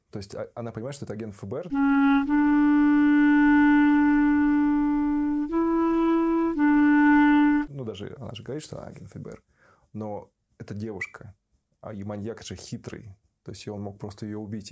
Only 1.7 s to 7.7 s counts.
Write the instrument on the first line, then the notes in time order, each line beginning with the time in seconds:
clarinet
1.70 C#4
2.25 D4
5.48 E4
6.54 D4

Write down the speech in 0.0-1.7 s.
То есть, а, она понимает, что это агент ФБР.